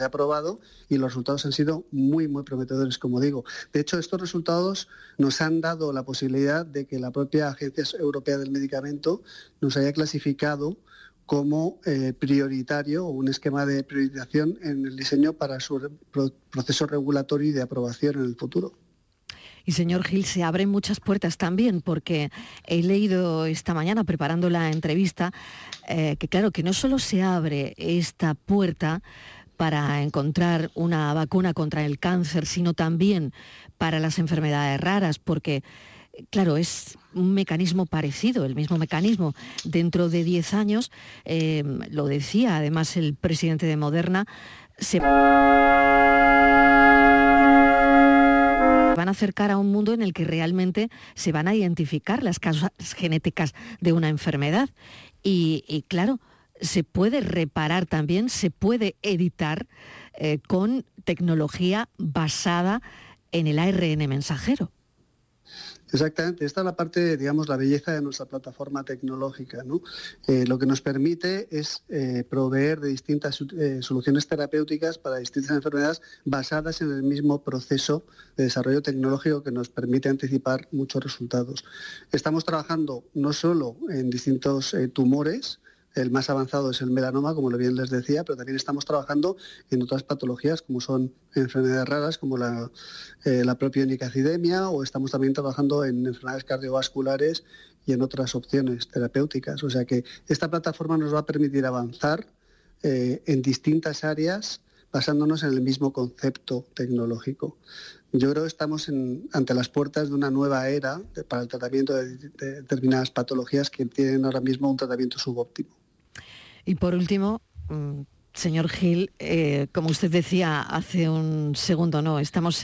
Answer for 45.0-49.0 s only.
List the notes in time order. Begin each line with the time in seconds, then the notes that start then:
45.00 C#3 C#4 G#4 F5
47.38 C#4
48.57 C4 D#4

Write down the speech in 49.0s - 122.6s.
van a acercar a un mundo en el que realmente se van a identificar las causas genéticas de una enfermedad. Y, claro, se puede reparar también, se puede editar eh, con tecnología basada en el ARN mensajero. Exactamente, esta es la parte, digamos, la belleza de nuestra plataforma tecnológica. Eh, lo que nos permite es eh, proveer de distintas eh, soluciones terapéuticas para distintas enfermedades basadas en el mismo proceso de desarrollo tecnológico que nos permite anticipar muchos resultados. Estamos trabajando no solo en distintos tumores, el más avanzado es el melanoma, como bien les decía, pero también estamos trabajando en otras patologías como son enfermedades raras como la, eh, propia unicacidemia o estamos también trabajando en enfermedades cardiovasculares y en otras opciones terapéuticas. O sea que esta plataforma nos va a permitir avanzar eh, en distintas áreas basándonos en el mismo concepto tecnológico. Yo creo que estamos ante las puertas de una nueva era para el tratamiento de determinadas patologías que tienen ahora mismo un tratamiento subóptimo. Y por último, mm, señor Gil, eh, como usted decía hace un segundo, no, estamos